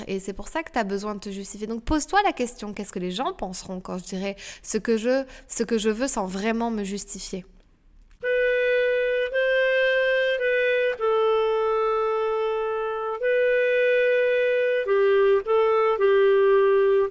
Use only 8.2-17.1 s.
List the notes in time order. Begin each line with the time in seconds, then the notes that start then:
8.22 B4
9.31 C5
10.39 B4
10.98 A4
13.20 B4
14.85 G4
15.45 A4
15.98 G4